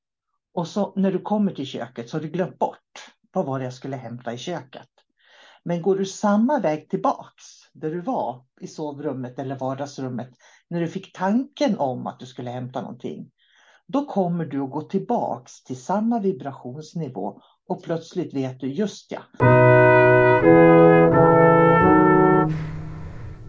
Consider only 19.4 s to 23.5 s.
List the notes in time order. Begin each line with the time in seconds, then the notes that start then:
19.40 B2 D#4 F#4 B4
20.40 E3 B3 E4 G#4
21.11 C#3 E3 A4
21.78 D#3 F#3 F#4